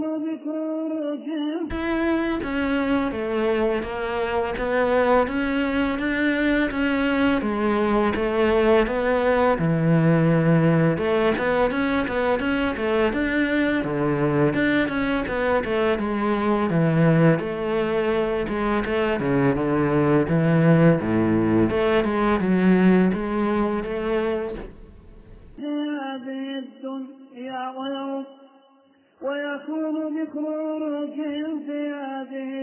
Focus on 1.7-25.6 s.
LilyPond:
\new Staff \with { instrumentName = "cello" } { \time 4/4 \tempo 4 = 84 e'4 cis'4 a4 ais4 | b4 cis'4 d'4 cis'4 | gis4 a4 b4 e4~ | e4 a8 b8 cis'8 b8 cis'8 a8 |
d'4 d4 d'8 cis'8 b8 a8 | gis4 e4 a4. gis8 | a8 cis8 d4 e4 a,4 | a8 gis8 fis4 gis4 a4 | }